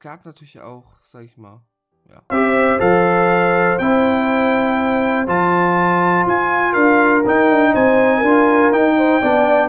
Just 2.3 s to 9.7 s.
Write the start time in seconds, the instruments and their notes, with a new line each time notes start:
2.30 tuba C4, trombone G4, horn C5, trumpet E5
2.79 tuba F3, trombone A4, trumpet F5
3.78 tuba C4, trombone E4, trumpet G5
5.27 tuba F3, trombone F4, trumpet A5
6.26 tuba F4, trumpet G#5
6.71 tuba D4, horn A#4, trumpet F5
7.25 tuba D#4, trombone D#4, trumpet G5
7.49 tuba D4
7.73 tuba C4, horn C5, trumpet G#5
8.18 tuba D4, horn A#4
8.24 trombone F4
8.71 tuba D#4, trombone D#4, trumpet G5
8.97 horn C5
9.21 tuba B3, trombone D4, horn D5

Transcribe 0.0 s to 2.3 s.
gab natürlich auch, sag ich mal, ja,